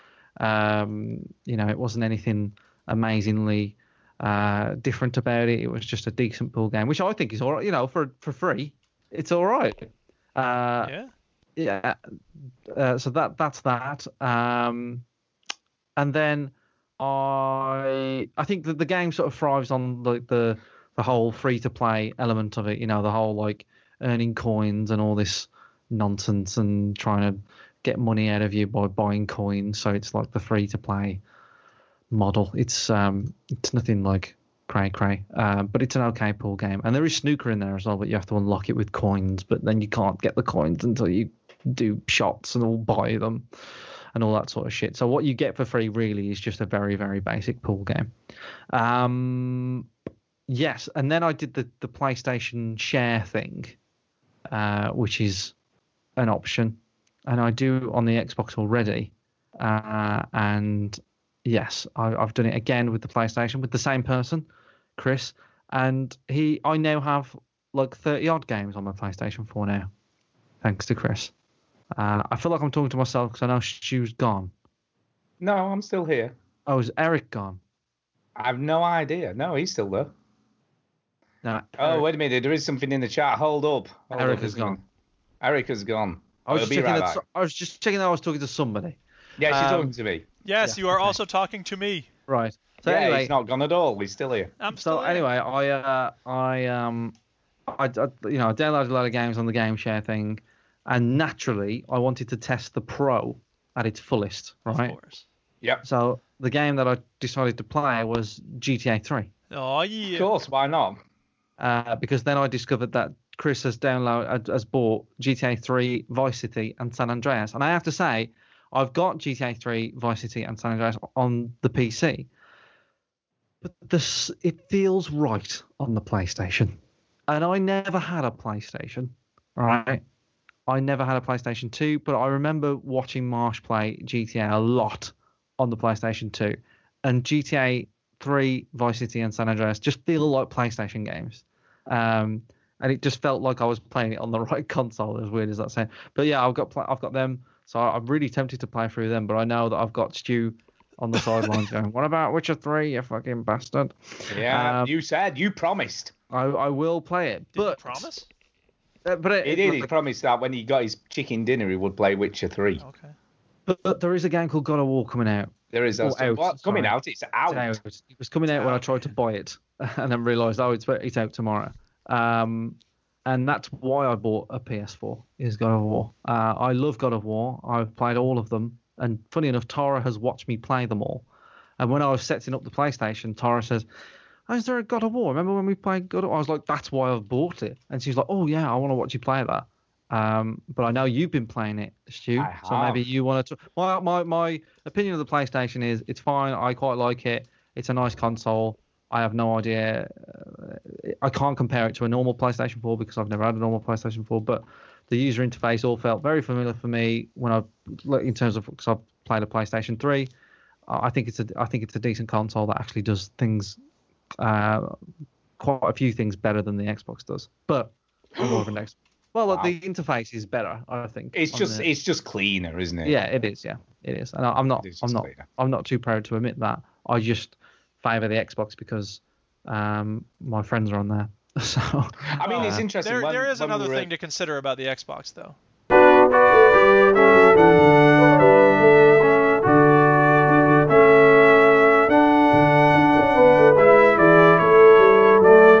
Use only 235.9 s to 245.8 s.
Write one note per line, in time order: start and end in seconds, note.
235.90 236.52 B3
235.90 236.30 D4
235.90 236.30 F#4
235.90 236.28 B4
236.30 236.72 F#4
236.30 237.13 B4
236.30 237.14 D5
236.52 236.72 A3
236.72 237.33 G3
236.72 237.14 G4
237.14 237.54 C#4
237.14 238.18 A4
237.14 237.56 E5
237.33 237.54 F#3
237.54 237.76 E3
237.54 239.19 D4
237.54 238.39 F#5
237.77 238.39 D3
238.18 238.28 B4
238.29 238.39 C#5
238.39 238.79 G3
238.39 238.78 B4
238.39 239.63 E5
238.78 239.62 A3
238.78 243.33 A4
239.21 239.62 C#4
239.62 240.47 D3
239.62 240.86 F#4
239.62 240.88 D5
240.47 240.67 D4
240.67 240.87 D3
240.87 242.08 A3
240.87 242.09 C#4
240.87 242.09 E5
242.08 242.49 D4
242.08 243.75 D4
242.08 243.75 F#5
242.52 242.94 D3
242.94 243.15 D4
243.18 243.36 C#4
243.33 243.57 B3
243.33 244.16 B4
243.57 243.76 A3
243.76 244.17 G#3
243.76 245.43 E4
243.76 244.17 E5
244.17 244.59 E3
244.17 244.59 G#4
244.17 244.58 D5
244.58 244.98 A3
244.58 245.80 A4
244.58 245.41 C#5
244.98 245.40 G3
245.40 245.80 F#3
245.40 245.80 A3
245.40 245.80 D5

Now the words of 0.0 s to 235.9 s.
Um, you know, it wasn't anything amazingly uh, different about it. It was just a decent pool game, which I think is all right. You know, for for free, it's all right. Uh, Yeah. Yeah. Uh, so that that's that. Um, and then I I think that the game sort of thrives on the the, the whole free to play element of it. You know, the whole like earning coins and all this nonsense and trying to get money out of you by buying coins. So it's like the free to play model. It's um it's nothing like cray cray, uh, but it's an okay pool game. And there is snooker in there as well, but you have to unlock it with coins. But then you can't get the coins until you do shots and all buy them and all that sort of shit. So what you get for free really is just a very very basic pool game. Um, yes, and then I did the the PlayStation Share thing, uh, which is an option, and I do on the Xbox already. Uh, and yes, I, I've done it again with the PlayStation with the same person, Chris, and he. I now have like thirty odd games on my PlayStation 4 now, thanks to Chris. Uh, I feel like I'm talking to myself because I know Stu's gone. No, I'm still here. Oh, is Eric gone? I have no idea. No, he's still there. No. Oh, Eric, wait a minute. There is something in the chat. Hold up. Hold Eric up, has gone. Eric has gone. I was, He'll just be checking right that, back. I was just checking that I was talking to somebody. Yeah, she's Um, talking to me. Yes, Yeah, you are okay. also talking to me. Right. So yeah, anyway, he's not gone at all. He's still here. I'm so still in. anyway, I uh, I um I, I you know I downloaded a lot of games on the game share thing, and naturally I wanted to test the Pro at its fullest, right? Of course. Yep. So the game that I decided to play was GTA 3, Oh yeah. Of course, why not? uh, because then I discovered that Chris has downloaded has bought GTA 3, Vice City, and San Andreas, and I have to say I've got GTA 3, Vice City, and San Andreas on the PC, but this it feels right on the PlayStation, and I never had a PlayStation, right? I never had a PlayStation 2, but I remember watching Marsh play GTA a lot on the PlayStation 2, and GTA 3, Vice City, and San Andreas just feel like PlayStation games. Um, and it just felt like I was playing it on the right console. As weird as that sounds, but yeah, I've got I've got them, so I'm really tempted to play through them. But I know that I've got Stu on the sidelines going, "What about Witcher 3, you fucking bastard?" Yeah, Um, you said you promised. I, I will play it, Did you but promise? Uh, but it, He did. He promised that when he got his chicken dinner, he would play Witcher Three. Okay. but, but there is a game called God of War coming out. There is Oh, a out, what, coming out. It's out. It's out. It was coming out when I tried to buy it, and then realised, oh, it's it's out tomorrow. Um, and that's why I bought a PS4. Is God of War. Uh, I love God of War. I've played all of them, and funny enough, Tara has watched me play them all. And when I was setting up the PlayStation, Tara says, oh, "Is there a God of War? Remember when we played God of War?" I was like, "That's why I've bought it." And she's like, "Oh yeah, I want to watch you play that." Um, but I know you've been playing it, Stu. So maybe you want to. My, my my opinion of the PlayStation is it's fine. I quite like it. It's a nice console. I have no idea. Uh, I can't compare it to a normal PlayStation 4 because I've never had a normal PlayStation 4. But the user interface all felt very familiar for me when I, in terms of because I've played a PlayStation 3. Uh, I think it's a I think it's a decent console that actually does things, uh, quite a few things better than the Xbox does. But I'm more of an Xbox. Well, Wow. the interface is better, I think. It's just the- it's just cleaner, isn't it? yeah, it is. Yeah, it is. And I, I'm not. I'm not. cleaner. I'm not too proud to admit that. I just favour the Xbox because um, my friends are on there. So I mean, it's Uh, interesting. There, when, there is when we another thing at- to consider about the Xbox, though.